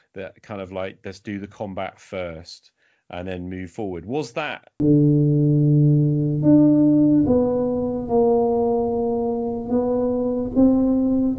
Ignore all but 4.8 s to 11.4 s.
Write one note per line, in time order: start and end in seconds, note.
4.80 6.42 D3
6.42 7.24 D4
7.26 8.08 B3
8.08 9.69 A#3
9.69 10.51 B3
10.55 11.37 C4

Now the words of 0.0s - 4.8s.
that kind of like, let's do the combat first and then move forward. Was that